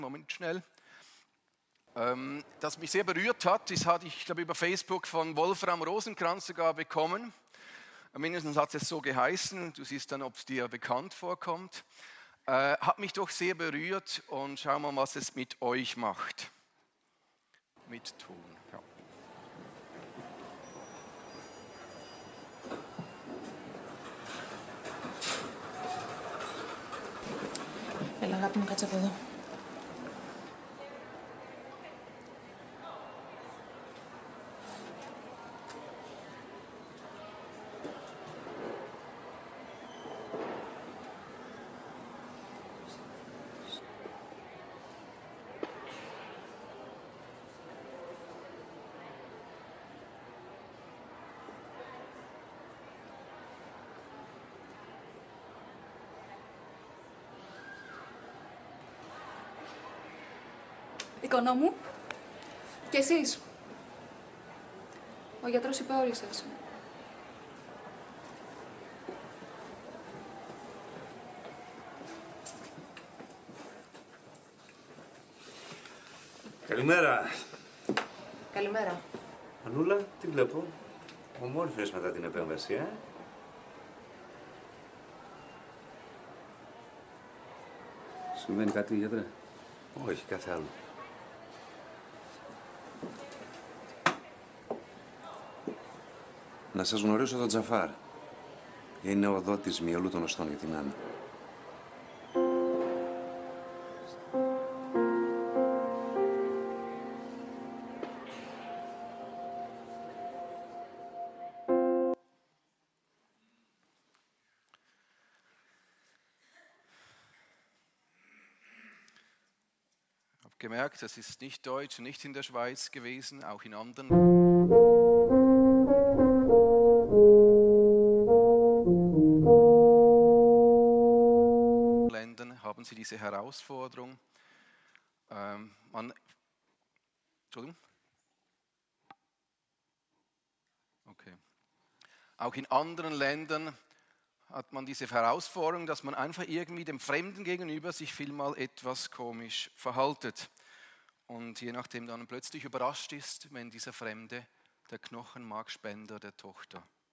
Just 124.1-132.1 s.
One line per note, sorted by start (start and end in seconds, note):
124.10 124.68 F3
124.70 125.29 A#3
125.29 125.86 C4
125.86 126.16 C#4
126.17 126.47 C4
126.48 127.08 A#3
127.10 128.27 G#3
128.27 128.85 A#3
128.85 129.12 F3
129.12 129.41 D#3
129.45 132.09 A#3